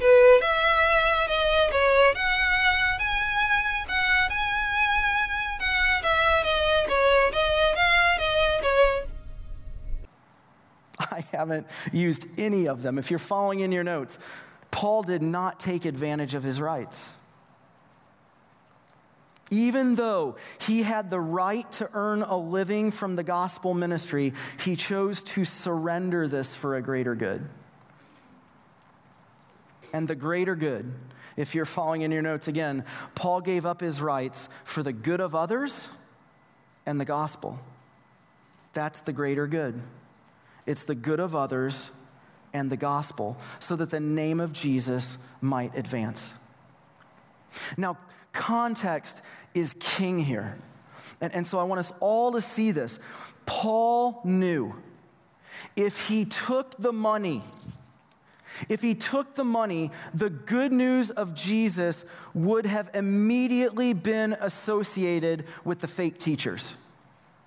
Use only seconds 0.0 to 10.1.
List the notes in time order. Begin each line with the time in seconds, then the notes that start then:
0.00 B4
0.41 E5
1.27 D#5
1.71 C#5
2.14 F#5
2.98 G#5
3.88 F#5
4.29 G#5
5.59 F#5
6.03 E5
6.43 D#5
6.88 C#5
7.32 D#5
7.75 F5
8.18 D#5
8.62 C#5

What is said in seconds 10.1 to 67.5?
I haven't used any of them. If you're following in your notes, Paul did not take advantage of his rights. Even though he had the right to earn a living from the gospel ministry, he chose to surrender this for a greater good. And the greater good, if you're following in your notes again, Paul gave up his rights for the good of others and the gospel. That's the greater good. It's the good of others and the gospel so that the name of Jesus might advance. Now, context is king here. And, and so I want us all to see this. Paul knew if he took the money, if he took the money, the good news of Jesus would have immediately been associated with the fake teachers.